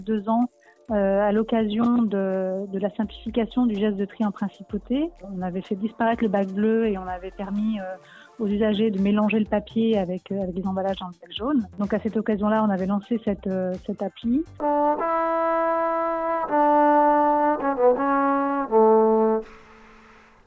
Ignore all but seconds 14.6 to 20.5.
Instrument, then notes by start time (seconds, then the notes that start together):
trombone
14.60 D4
14.99 E4
16.48 D4
17.60 C#4
17.75 B3
17.96 C#4
18.68 A3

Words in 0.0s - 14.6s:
deux ans euh, à l'occasion de, de, la simplification du geste de tri en principauté. On avait fait disparaître le bac bleu et on avait permis euh, aux usagers de mélanger le papier avec, euh, avec des emballages dans le bac jaune. Donc à cette occasion-là, on avait lancé cette, cette appli.